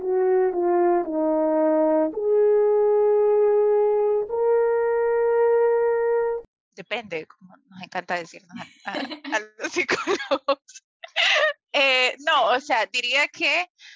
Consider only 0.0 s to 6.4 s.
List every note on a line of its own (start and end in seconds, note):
0.00 0.53 F#4
0.53 1.04 F4
1.04 2.11 D#4
2.12 4.27 G#4
4.29 6.43 A#4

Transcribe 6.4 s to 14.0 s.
depende, como nos encanta decirnos a, los psicólogos. Eh, no, o sea, diría que